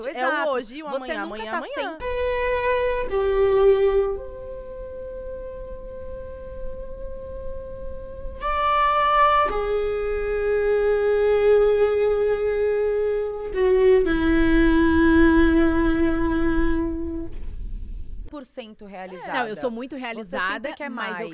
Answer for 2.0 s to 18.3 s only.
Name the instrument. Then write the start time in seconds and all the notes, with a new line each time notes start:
viola
2.00 B4
3.10 G4
4.16 C5
8.41 D5
9.50 G#4
13.54 F#4
14.05 E4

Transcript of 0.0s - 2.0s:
É o exato. hoje e o Você amanhã, nunca amanhã, tá amanhã.